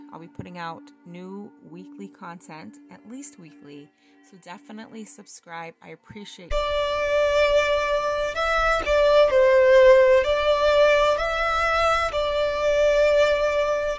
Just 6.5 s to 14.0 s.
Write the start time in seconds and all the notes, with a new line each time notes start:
6.51 D5
8.35 E5
8.85 D5
9.30 C5
10.24 D5
11.17 E5
12.12 D5